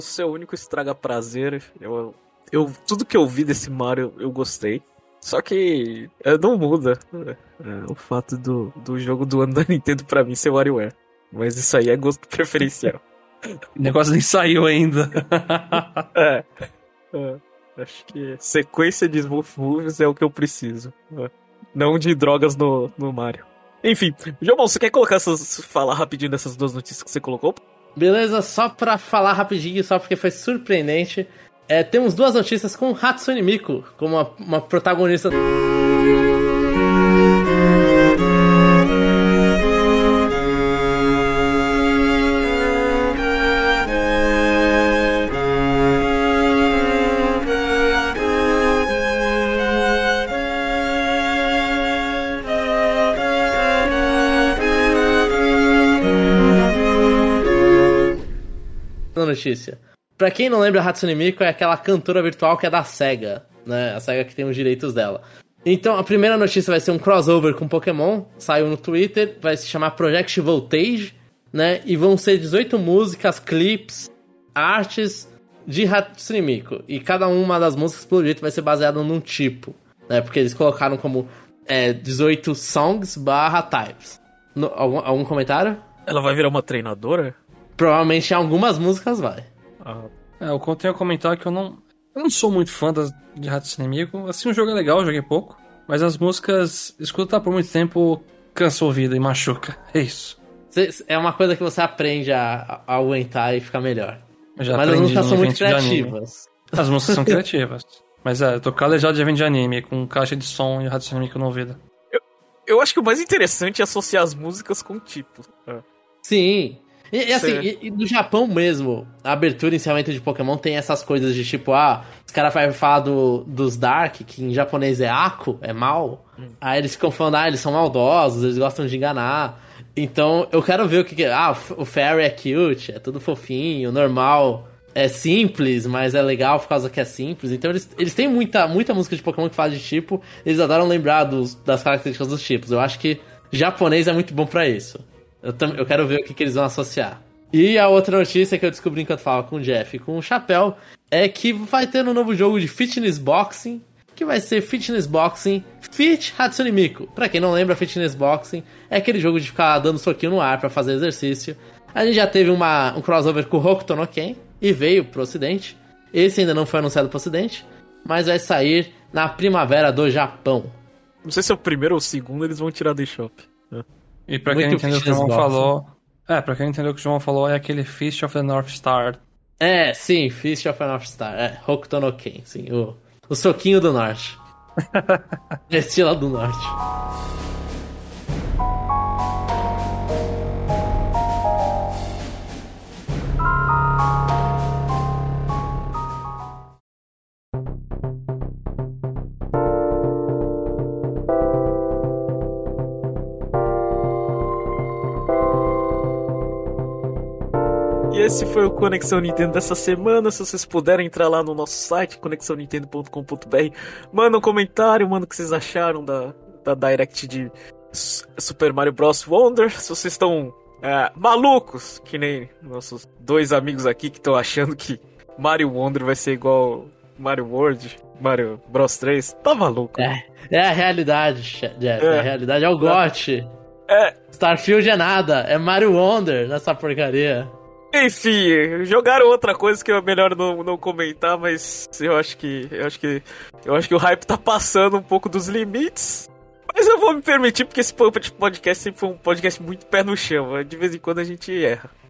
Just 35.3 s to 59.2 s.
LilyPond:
<<
  \new Staff \with { instrumentName = "violin" } { \time 4/4 \tempo 4 = 84 gis'2 ais'4 c''4 | cis''4 dis''2 f''4~ | f''2. g''4 | gis''2 f''2~ |
f''4 fis''4 gis''2 | fis''4 f''2. | dis''4 f''4 fis''4 gis''8 fis''8 | f''4 dis''2 cis''4 | }
  \new Staff \with { instrumentName = "clarinet" } { \time 4/4 f'2 fis'2 | gis'4 ais'4 gis'2~ | gis'2. ais'4 | c''2 gis'2~ |
gis'4 ais'4 gis'4 c''4~ | c''4 cis''2. | dis''4 cis''2 gis'4~ | gis'4 ais'4 gis'2 | }
  \new Staff \with { instrumentName = "viola" } { \time 4/4 cis'2. dis'4 | cis'2 c'4 cis'4~ | cis'1 | dis'2 cis'2~ |
cis'2 dis'4 gis'4~ | gis'1~ | gis'2 cis'4 dis'4 | cis'4. c'16 ais16 c'4 f'4 | }
  \new Staff \with { instrumentName = "cello" } { \time 4/4 cis2 fis4 f8 dis8 | f4 fis4 gis4 cis4~ | cis4 cis'4 b4 ais4 | gis2 cis4 cis'4 |
c'4 ais4 c'4 gis4~ | gis4 cis'2. | c'4 cis'8 c'8 ais4 c'4 | cis'4 fis4 gis4 cis4 | }
>>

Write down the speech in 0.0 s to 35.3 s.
ser o único estraga prazer. Eu, eu, tudo que eu vi desse Mario eu gostei. Só que é, não muda é, é, o fato do, do jogo do ano da Nintendo pra mim ser WarioWare. Mas isso aí é gosto preferencial. O negócio nem saiu ainda. é. É, Acho que sequência de Smooth Moves é o que eu preciso. É. Não de drogas no, no Mario. Enfim, João, você quer colocar essas. falar rapidinho dessas duas notícias que você colocou? Beleza, só pra falar rapidinho, só porque foi surpreendente. é, temos duas notícias com Hatsune Miku como uma, uma protagonista